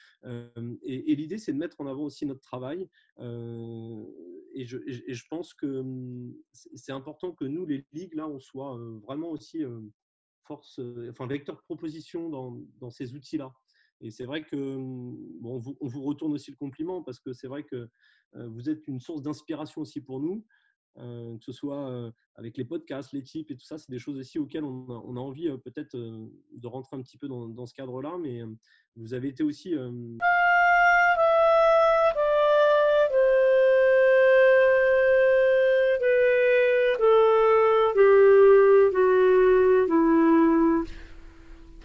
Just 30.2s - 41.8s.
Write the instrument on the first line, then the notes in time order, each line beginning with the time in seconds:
clarinet
30.20 F5
31.16 E5
32.14 D5
33.09 C5
36.00 B4
36.98 A4
37.94 G4
38.91 F#4
39.87 E4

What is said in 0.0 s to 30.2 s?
Euh, et l'idée, c'est de mettre en avant aussi notre travail. Euh, et, je, et je pense que hum, c'est important que nous, les ligues, là, on soit euh, vraiment aussi euh, force, euh, enfin, vecteur de proposition dans, dans ces outils-là. Et c'est vrai que hum, bon, on, vous, retourne aussi le compliment parce que c'est vrai que euh, vous êtes une source d'inspiration aussi pour nous. Euh, que ce soit avec les podcasts, les tips et tout ça, c'est des choses aussi auxquelles on a, envie peut-être de rentrer un petit peu dans, dans ce cadre-là. Mais vous avez été aussi